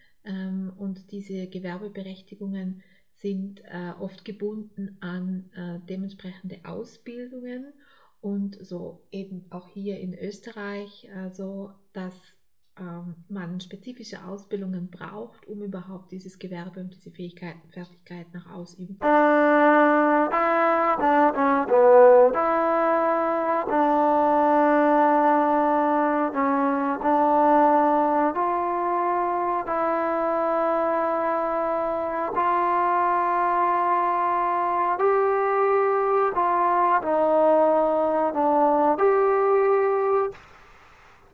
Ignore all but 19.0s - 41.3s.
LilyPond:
\new Staff \with { instrumentName = "trombone" } { \time 4/4 \tempo 4 = 90 d'2 e'4 d'8 cis'8 | b4 e'2 d'4~ | d'2. cis'4 | d'2 f'2 |
e'1 | f'1 | g'2 f'4 dis'4~ | dis'4 d'4 g'2 | }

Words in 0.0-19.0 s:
ähm, und diese Gewerbeberechtigungen sind äh, oft gebunden an äh, dementsprechende Ausbildungen und so eben auch hier in Österreich äh, so, dass ähm, man spezifische Ausbildungen braucht, um überhaupt dieses Gewerbe und diese Fähigkeiten, Fertigkeiten auch ausüben